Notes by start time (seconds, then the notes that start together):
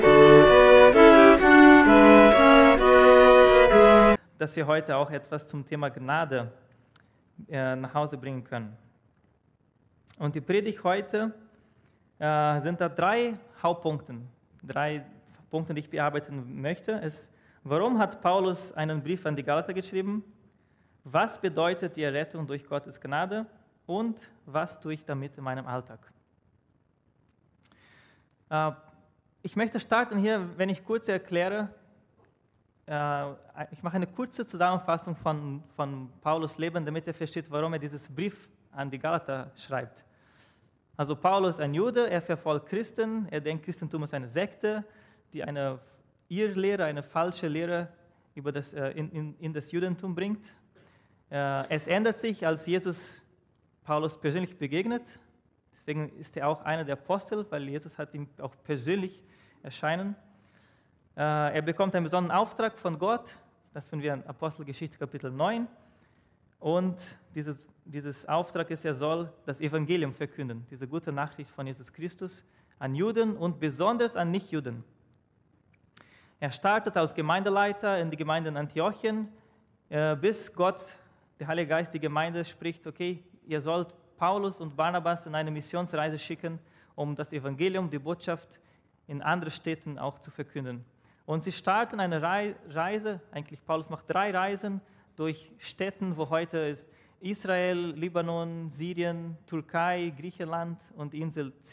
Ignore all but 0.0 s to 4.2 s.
0.00 D3 F#4 A4 D5
0.47 B3 B4
0.92 C#4 E4 A4 E5
1.15 G4
1.39 D4 F#4 F#5
1.85 G#3 B4 E5
2.31 A#3 C#4 C#5
2.76 B3 F#4 B4 D#5
3.47 A#3
3.67 G#3 G#4 E5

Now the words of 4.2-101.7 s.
dass wir heute auch etwas zum Thema Gnade äh, nach Hause bringen können. Und die Predigt heute äh, sind da drei Hauptpunkte, drei Punkte, die ich bearbeiten möchte. Es Warum hat Paulus einen Brief an die Galater geschrieben? Was bedeutet die Errettung durch Gottes Gnade? Und was tue ich damit in meinem Alltag? Äh, ich möchte starten hier, wenn ich kurz erkläre, äh, ich mache eine kurze Zusammenfassung von, von Paulus Leben, damit er versteht, warum er dieses Brief an die Galater schreibt. Also Paulus ist ein Jude, er verfolgt Christen, er denkt, Christentum ist eine Sekte, die eine ihr Lehre, eine falsche Lehre über das, äh, in, in, in, das Judentum bringt. Äh, es ändert sich, als Jesus Paulus persönlich begegnet. Deswegen ist er auch einer der Apostel, weil Jesus hat ihm auch persönlich erscheinen. Äh, er bekommt einen besonderen Auftrag von Gott. Das finden wir in Apostelgeschichte Kapitel 9. Und dieses, dieses Auftrag ist, er soll das Evangelium verkünden, diese gute Nachricht von Jesus Christus an Juden und besonders an Nichtjuden. Er startet als Gemeindeleiter in die Gemeinde in Antiochien, äh, bis Gott, der Heilige Geist, die Gemeinde spricht, okay, ihr sollt Paulus und Barnabas in eine Missionsreise schicken, um das Evangelium, die Botschaft in anderen Städten auch zu verkünden. Und sie starten eine Reise, eigentlich Paulus macht drei Reisen durch Städten, wo heute ist Israel, Libanon, Syrien, Türkei, Griechenland und die Insel